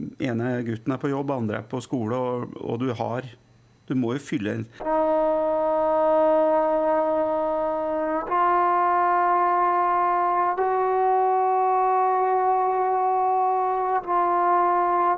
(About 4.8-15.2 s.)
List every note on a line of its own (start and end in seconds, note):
4.80 8.26 D#4
8.27 10.56 F4
10.56 14.03 F#4
14.03 15.17 F4